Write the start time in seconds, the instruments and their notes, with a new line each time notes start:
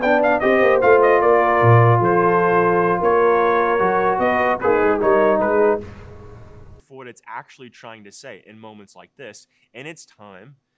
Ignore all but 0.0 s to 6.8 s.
0.00 tuba B3, trombone D4, horn D5, trumpet G5
0.22 trumpet F5
0.39 tuba C4, trombone G4, horn C5, trumpet D#5
0.62 tuba A#3
0.81 tuba A3, trombone F4, trumpet F5
1.02 trumpet D#5
1.21 tuba A#3, horn A#4, trumpet D5
1.61 tuba A#2
1.99 tuba F3, horn A4, trumpet C5
2.99 tuba A#3, horn A#4, trumpet C#5
3.79 tuba F#3, trombone F#4
4.19 tuba B3, horn B4, trumpet D#5
4.60 tuba A#3, horn D#4, trombone G#4, trumpet B4
4.82 tuba G#3
5.00 tuba G3, trombone D#4, horn A#4, trumpet C#5
5.39 tuba G#3, horn G#4, trumpet B4